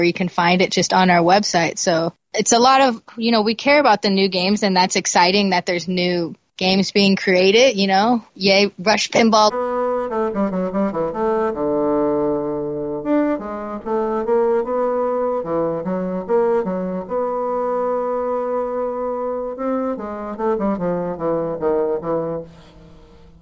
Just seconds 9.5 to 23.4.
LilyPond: \new Staff \with { instrumentName = "bassoon" } { \time 4/4 \tempo 4 = 149 b4. a8 g8 fis8 g8 e8 | a4 d2.~ | d8. d'4 gis4 a4 ais16~ | ais8. b2 e4 fis16~ |
fis8. ais4 fis4 b4~ b16~ | b1~ | b4 c'4 gis4 a8 g8 | f4 e4 dis4 e4 | }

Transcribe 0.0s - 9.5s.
you can find it just on our website. So it's a lot of, you know, we care about the new games and that's exciting that there's new games being created, you know. Yay, Rush Pinball